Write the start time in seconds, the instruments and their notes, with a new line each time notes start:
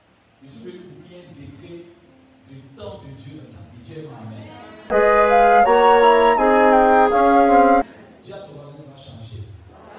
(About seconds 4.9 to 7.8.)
4.90 bassoon G#3, trombone G#4, clarinet B4, flute D#5
5.29 flute F5
5.63 bassoon A#3, trombone F#4, clarinet C#5, flute A#5
6.01 trombone E4
6.36 bassoon C4, trombone D#4, clarinet G#4, flute G#5
6.72 flute G5
7.10 bassoon C#4, trombone C#4, flute F5
7.47 trombone C4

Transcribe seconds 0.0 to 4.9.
je suis venu pour un décret du temps de Dieu dans ta vie. Dieu Amen.